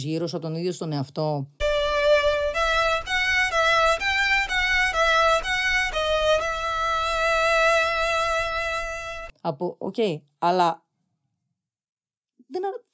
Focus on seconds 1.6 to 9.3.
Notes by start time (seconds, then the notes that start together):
1.60 D5
2.54 E5
3.06 F#5
3.51 E5
3.99 G5
4.48 F#5
4.93 E5
5.43 F#5
5.92 D#5
6.40 E5